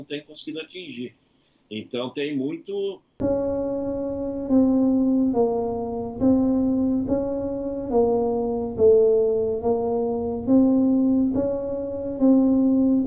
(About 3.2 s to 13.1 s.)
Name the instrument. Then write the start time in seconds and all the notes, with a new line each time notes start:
tuba
3.20 C#4
4.49 C4
5.34 A#3
6.20 C4
7.07 C#4
7.90 A#3
8.77 A3
9.62 A#3
10.47 C4
11.34 C#4
12.19 C4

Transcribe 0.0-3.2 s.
tem conseguido atingir. Então tem muito